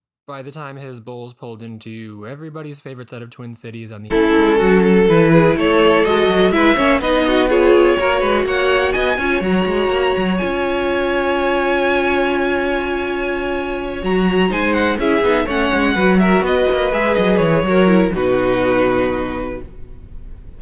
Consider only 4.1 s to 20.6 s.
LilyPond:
<<
  \new Staff \with { instrumentName = "violin" } { \time 4/4 \tempo 4 = 124 a'2 b'4 cis''4 | dis''4 e''4 dis''4 cis''4~ | cis''4 fis''4 gis''4 ais''4~ | ais''4 gis''2.~ |
gis''1~ | gis''8 ais''4 gis''8 fis''8 e''4 fis''8~ | fis''4 e''8 dis''4 e''8 dis''8 cis''8~ | cis''4 b'2. | }
  \new Staff \with { instrumentName = "violin" } { \time 4/4 e'4 fis'8 a'4 gis'8 a'4~ | a'4 b'8 cis''8 b'8 fis'8 gis'4 | ais'8 b'8 cis''4 dis''8 cis''4.~ | cis''1~ |
cis''1~ | cis''4. c''4 gis'4 cis''8~ | cis''8 b'8 ais'8 b'2~ b'8 | ais'4 fis'2. | }
  \new Staff \with { instrumentName = "viola" } { \time 4/4 cis'2 e'2 | fis'4 e'8 cis'8 dis'4 f'4 | fis'2~ fis'8 f'8 fis'4~ | fis'4 f'2.~ |
f'1~ | f'8 fis'4 dis'4 e'8 dis'8 cis'8~ | cis'8 fis'2 gis'4. | fis'8 e'8 dis'2. | }
  \new Staff \with { instrumentName = "cello" } { \time 4/4 a8 gis8 fis4 e4 a4 | gis8 fis8 gis8 ais8 b2 | ais8 gis8 ais4 b8 cis'8 fis8 gis8 | ais8 fis8 cis'2.~ |
cis'1~ | cis'8 fis4 gis4 cis'8 b8 a8 | gis8 fis4 b8 ais8 gis8 fis8 e8 | fis4 b,2. | }
>>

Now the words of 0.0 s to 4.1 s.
By the time his Bulls pulled into everybody's favorite set of Twin Cities on the